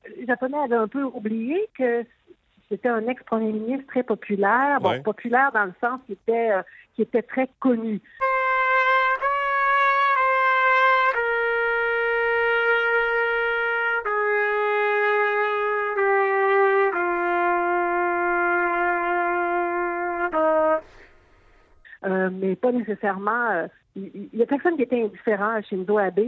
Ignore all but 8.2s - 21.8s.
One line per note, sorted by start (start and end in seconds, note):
8.20 9.17 C5
9.21 10.15 C#5
10.15 11.12 C5
11.14 14.04 A#4
14.05 15.96 G#4
15.96 16.93 G4
16.93 20.32 F4
20.33 20.81 D#4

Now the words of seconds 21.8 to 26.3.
euh, mais pas nécessairement. Euh, il y a personne qui était indifférent à Shinzo Abe.